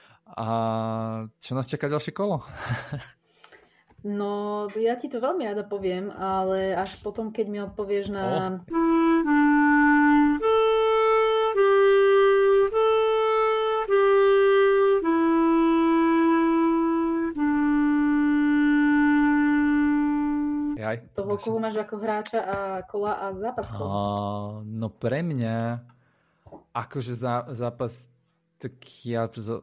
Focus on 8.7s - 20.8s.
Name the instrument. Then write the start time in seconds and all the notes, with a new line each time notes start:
clarinet
8.70 E4
9.23 D4
10.39 A4
11.54 G4
12.71 A4
13.88 G4
15.01 E4
17.35 D4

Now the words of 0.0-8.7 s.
A čo nás čaká ďalšie kolo? No, ja ti to veľmi rada poviem, ale až potom, keď mi odpovieš na oh,